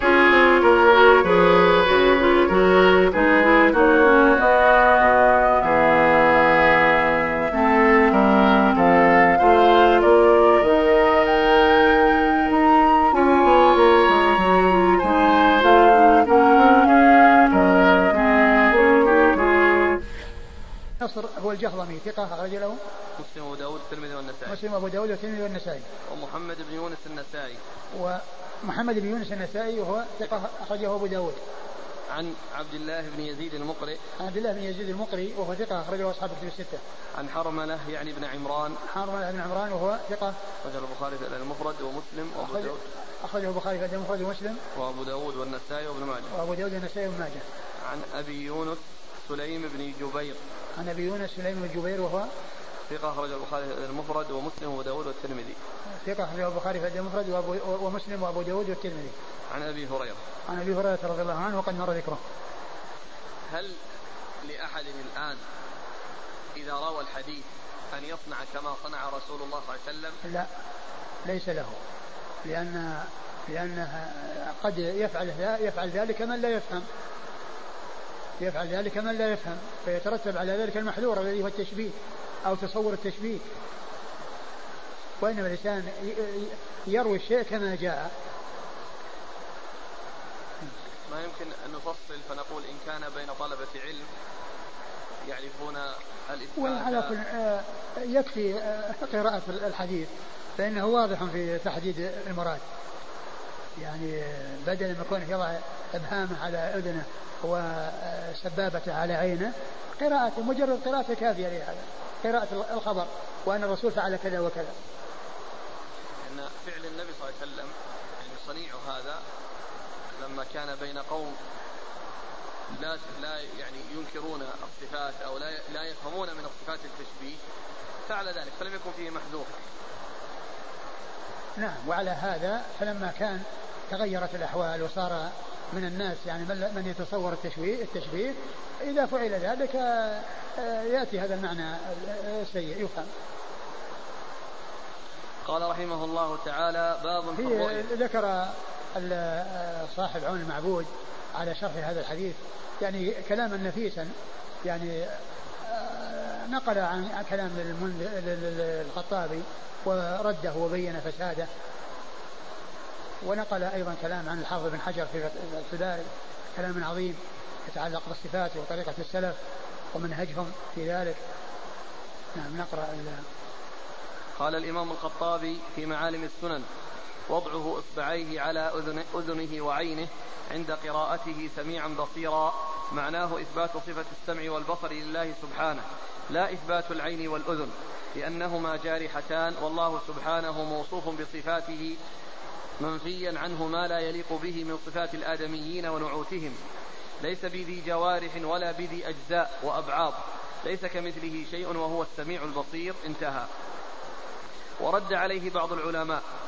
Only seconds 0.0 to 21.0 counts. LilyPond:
<<
  \new Staff \with { instrumentName = "flute" } { \time 4/4 \tempo 4 = 96 cis''1~ | cis''4 b'4 cis''4 dis''4~ | dis''4 e''2.~ | e''2 f''2 |
d''4 dis''4 g''2 | ais''4 gis''4 ais''2 | gis''4 f''4 fis''4 f''4 | dis''2 cis''2 | }
  \new Staff \with { instrumentName = "oboe" } { \time 4/4 gis'4 ais'4 b'2 | ais'4 gis'4 fis'2~ | fis'4 gis'2. | a'4 ais'4 a'4 c''4 |
ais'1~ | ais'4 cis''2. | c''2 ais'4 gis'4 | ais'4 gis'4. g'8 gis'4 | }
  \new Staff \with { instrumentName = "clarinet" } { \time 4/4 f'4. fis'8 gis'4 fis'8 f'8 | fis'4 dis'8 e'8 dis'8 cis'8 b4~ | b1 | c'2. f'4~ |
f'4 dis'2.~ | dis'4 f'2 fis'8 f'8 | dis'4 f'8 dis'8 cis'2~ | cis'4 c'4 cis'8 dis'8 f'4 | }
  \new Staff \with { instrumentName = "bassoon" } { \time 4/4 cis'8 c'8 ais4 f4 cis4 | fis4 gis4 ais4 b4 | b,4 e2. | a4 g4 f4 a4 |
ais4 dis2. | dis'4 cis'8 b8 ais8 gis8 fis4 | gis4 a4 ais8 c'8 cis'4 | fis4 gis4 ais4 gis4 | }
>>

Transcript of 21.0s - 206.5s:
نصر هو الجهضمي ثقة أخرج له. مسلم وأبو داود والترمذي والنسائي. مسلم وأبو داود والترمذي والنسائي. ومحمد بن يونس النسائي. ومحمد بن يونس النسائي وهو ثقة أخرجه أبو داود. عن عبد الله بن يزيد المقرئ عن عبد الله بن يزيد المقري وهو ثقة أخرجه أصحاب الكتب الستة. عن حرملة يعني بن عمران. حرملة بن عمران وهو ثقة. أخرجه البخاري في المفرد ومسلم وأبو داود. أخرجه البخاري في المفرد ومسلم. وأبو داود والنسائي وابن ماجه. وأبو داود والنسائي وابن ماجه. عن أبي يونس سليم بن جبير. عن أبي يونس سليم بن جبير وهو ثقة أخرج البخاري في المفرد ومسلم وأبو داود والترمذي. ثقة أخرج البخاري في المفرد ومسلم وأبو داود والترمذي. عن أبي هريرة. عن أبي هريرة رضي الله عنه وقد مر ذكره. هل لأحد الآن إذا روى الحديث أن يصنع كما صنع رسول الله صلى الله عليه وسلم لا ليس له لأن لأنه قد يفعل يفعل ذلك من لا يفهم يفعل ذلك من لا يفهم فيترتب على ذلك المحذور الذي هو التشبيه أو تصور التشبيه. وإنما الإنسان يروي الشيء كما جاء. ما يمكن أن نفصل فنقول إن كان بين طلبة علم يعرفون الإثبات. وعلى كل آه، يكفي آه، قراءة الحديث فإنه واضح في تحديد المراد. يعني بدل ما يكون يضع إبهامه على أذنه وسبابته على عينه قراءة مجرد قراءة كافية لهذا قراءة الخبر وأن الرسول فعل كذا وكذا أن فعل النبي صلى الله عليه وسلم يعني صنيع هذا لما كان بين قوم لا لا يعني ينكرون الصفات أو لا لا يفهمون من الصفات التشبيه فعل ذلك فلم يكن فيه محذور. نعم وعلى هذا فلما كان تغيرت الأحوال وصار من الناس يعني من يتصور التشبيه التشبيه إذا فعل ذلك آه، يأتي هذا المعنى السيء يفهم. قال رحمه الله تعالى باب في ذكر صاحب عون المعبود على شرح هذا الحديث يعني كلاما نفيسا يعني آه، نقل عن كلام الخطابي ورده وبين فساده. ونقل أيضا كلام عن الحافظ بن حجر في الباري كلام عظيم يتعلق بالصفات وطريقة السلف ومنهجهم في ذلك. نعم نقرأ قال الإمام الخطابي في معالم السنن وضعه إصبعيه على أذن أذنه وعينه عند قراءته سميعا بصيرا. معناه إثبات صفة السمع والبصر لله سبحانه لا إثبات العين والأذن لأنهما جارحتان. والله سبحانه موصوف بصفاته منفيا عنه ما لا يليق به من صفات الآدميين ونعوتهم. ليس بذي جوارح ولا بذي أجزاء وأبعاض. ليس كمثله شيء وهو السميع البصير. انتهى. ورد عليه بعض العلماء